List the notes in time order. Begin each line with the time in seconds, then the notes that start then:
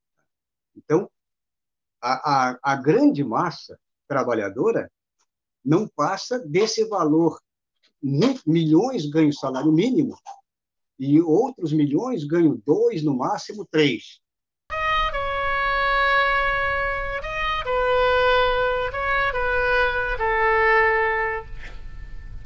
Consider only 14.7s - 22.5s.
14.70 D#5
15.12 C#5
17.22 D#5
17.65 B4
18.92 C#5
19.33 B4
20.18 A4